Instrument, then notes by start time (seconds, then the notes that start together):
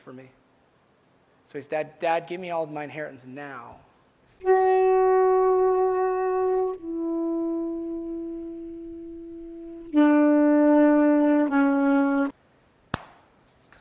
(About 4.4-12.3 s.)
saxophone
4.40 F#4
6.75 E4
9.90 D4
11.48 C#4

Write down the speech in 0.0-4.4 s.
for me. So he's dad, Dad, give me all of my inheritance now.